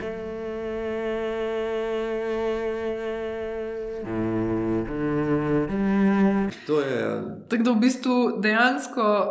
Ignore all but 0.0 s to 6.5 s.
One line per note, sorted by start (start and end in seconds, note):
0.00 4.04 A3
4.04 4.85 A2
4.87 5.68 D3
5.68 6.49 G3